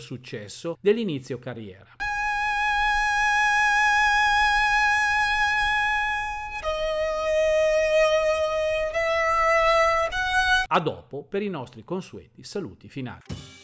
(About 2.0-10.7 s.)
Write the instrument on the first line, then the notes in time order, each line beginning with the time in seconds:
violin
2.00 G#5
6.62 D#5
8.93 E5
10.11 F#5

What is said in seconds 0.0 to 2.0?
successo dell'inizio carriera.